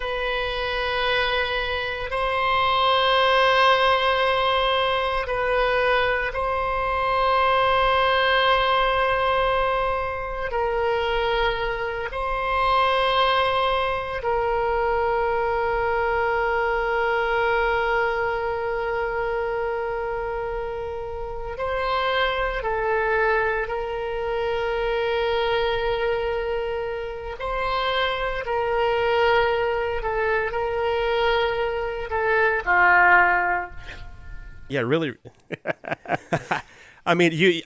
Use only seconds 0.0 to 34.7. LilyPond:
\new Staff \with { instrumentName = "oboe" } { \time 4/4 \tempo 4 = 57 b'2 c''2~ | c''4 b'4 c''2~ | c''2 ais'4. c''8~ | c''4. ais'2~ ais'8~ |
ais'1~ | ais'8 c''4 a'4 ais'4.~ | ais'2 c''4 ais'4~ | ais'8 a'8 ais'4. a'8 f'4 | }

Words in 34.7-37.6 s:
Yeah, really. I mean, you.